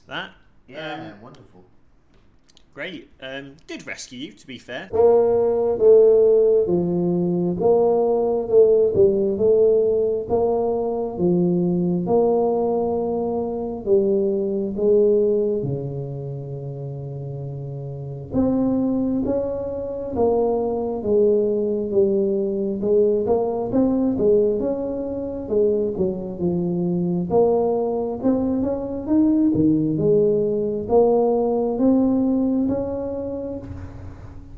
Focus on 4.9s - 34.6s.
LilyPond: \new Staff \with { instrumentName = "tuba" } { \time 4/4 \tempo 4 = 67 ais4 a4 f4 ais4 | a8 g8 a4 ais4 f4 | ais2 g4 gis4 | cis2. c'4 |
cis'4 ais4 gis4 g4 | gis8 ais8 c'8 gis8 cis'4 gis8 fis8 | f4 ais4 c'8 cis'8 dis'8 dis8 | gis4 ais4 c'4 cis'4 | }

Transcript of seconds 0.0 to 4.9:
That. yeah, Um, wonderful. Great. Um, did rescue you, to be fair.